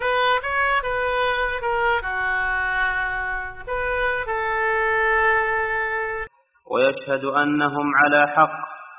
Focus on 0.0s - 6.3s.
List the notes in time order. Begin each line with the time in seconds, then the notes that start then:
0.00 B4
0.42 C#5
0.82 B4
1.61 A#4
2.02 F#4
3.67 B4
4.26 A4